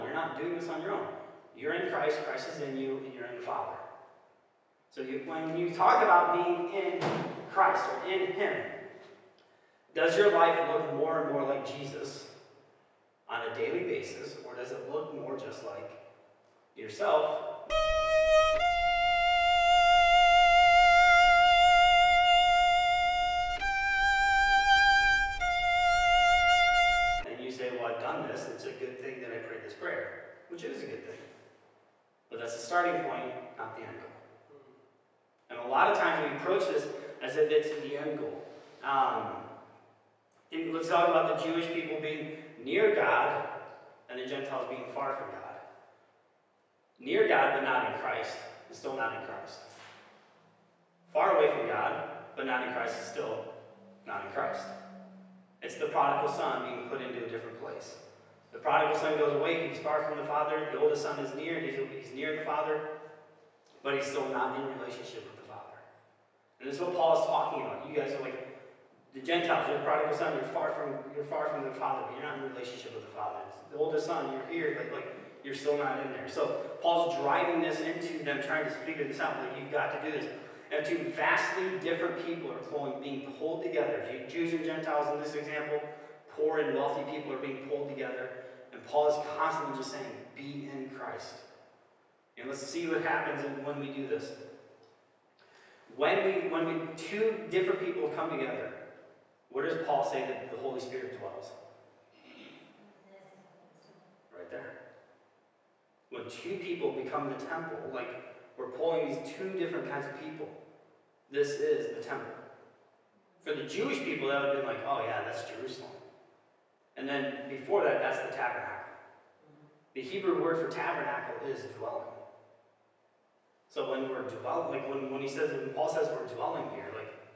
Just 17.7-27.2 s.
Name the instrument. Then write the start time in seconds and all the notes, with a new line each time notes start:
violin
17.70 D#5
18.59 F5
23.60 G5
25.39 F5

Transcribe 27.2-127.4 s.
And you say, Well, I've done this. It's a good thing that I prayed this prayer, which is a good thing. But that's the starting point, not the end goal. And a lot of times we approach this as if it's the end goal. Um, let's talk about the Jewish people being near God and the Gentiles being far from God. Near God, but not in Christ, still not in Christ. Far away from God, but not in Christ, is still not in Christ. It's the prodigal son being put into a different place. The prodigal son goes away, he's far from the father. The oldest son is near, he's, near the father, but he's still not in relationship with the father. And this is what Paul is talking about. You guys are like the Gentiles, you're the prodigal son, you're far from you're far from the father, but you're not in relationship with the father. It's the oldest son, you're here, like you're still not in there. So Paul's driving this into them trying to figure this out. Like you've got to do this. And two vastly different people are pulling, being pulled together. Jews and Gentiles in this example, poor and wealthy people are being pulled together. And Paul is constantly just saying, be in Christ. And let's see what happens when we do this. When we when we two different people come together, where does Paul say that the Holy Spirit dwells? Right there. When two people become the temple, like we're pulling these two different kinds of people, this is the temple. For the Jewish people, that would have been like, oh yeah, that's Jerusalem. And then before that, that's the tabernacle. The Hebrew word for tabernacle is dwelling. So when we're dwelling, like when, when he says, when Paul says we're dwelling here, like,